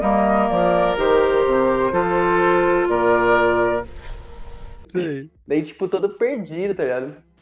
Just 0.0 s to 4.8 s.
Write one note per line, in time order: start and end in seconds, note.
0.00 0.49 G3
0.00 0.95 A#3
0.00 1.92 A#4
0.00 0.48 D#5
0.48 0.97 F3
0.48 0.96 D5
0.97 1.44 D#3
0.97 1.91 G4
0.97 2.88 C5
1.45 1.92 C3
1.91 2.87 F3
1.91 3.82 F4
1.91 2.87 A4
2.87 3.83 A#2
2.87 3.85 A#4
2.87 3.84 D5